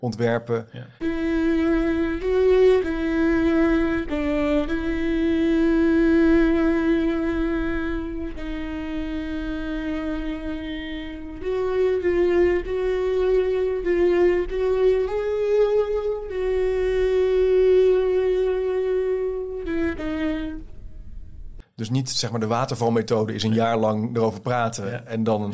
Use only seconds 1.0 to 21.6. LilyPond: \new Staff \with { instrumentName = "viola" } { \time 4/4 \tempo 4 = 98 e'2 fis'4 e'4~ | e'4 d'4 e'2~ | e'1 | dis'1~ |
dis'4 fis'4 f'4 fis'4~ | fis'4 f'4 fis'4 gis'4~ | gis'4 fis'2.~ | fis'2~ fis'8 e'8 dis'4 | }